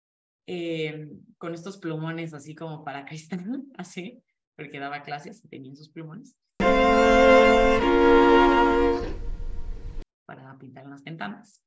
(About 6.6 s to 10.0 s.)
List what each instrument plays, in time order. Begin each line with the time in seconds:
6.60 cello A3, viola C4, violin C5 F5
7.79 cello A#3, viola C#4, violin F4 A#4